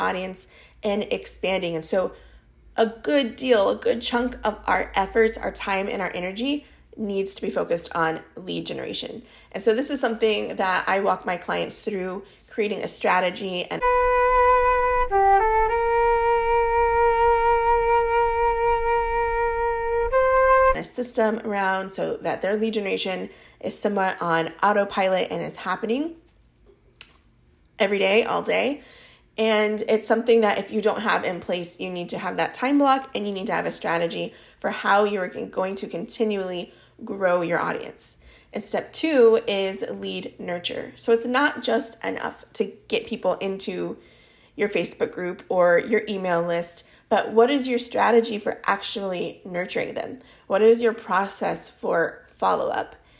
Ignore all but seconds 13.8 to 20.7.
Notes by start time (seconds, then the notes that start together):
13.81 B4
15.10 G4
15.39 A4
15.68 A#4
20.11 C5